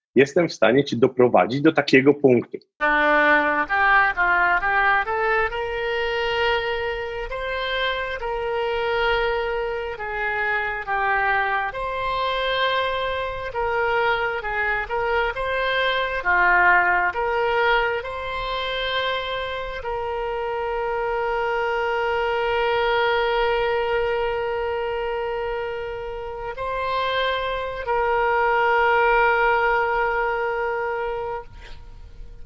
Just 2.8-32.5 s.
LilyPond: \new Staff \with { instrumentName = "oboe" } { \time 4/4 \tempo 4 = 67 d'4 g'8 f'8 g'8 a'8 ais'4~ | ais'4 c''4 ais'2 | gis'4 g'4 c''2 | ais'4 gis'8 ais'8 c''4 f'4 |
ais'4 c''2 ais'4~ | ais'1~ | ais'2~ ais'8 c''4. | ais'1 | }